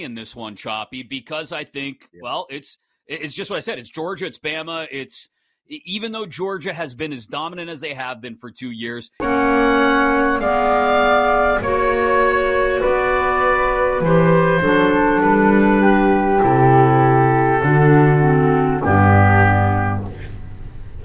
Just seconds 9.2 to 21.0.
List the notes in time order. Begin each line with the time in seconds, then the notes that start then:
9.20 A#3 C#4 C#5 F#5
10.39 G#3 B3 D5 F5
11.61 A#3 F#4 C#5
12.80 B3 B4 D5
14.00 E3 G4 C5
14.61 F#3 D4 A4
15.20 G3 B4
15.81 G4
16.38 C3 E4 A4
17.62 D3 D4 F#4
18.20 C4
18.82 G2 B3 D4 G4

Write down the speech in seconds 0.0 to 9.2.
in this one, Choppy, because I think yeah. well, it's it's just what I said. It's Georgia, it's Bama, it's even though Georgia has been as dominant as they have been for two years,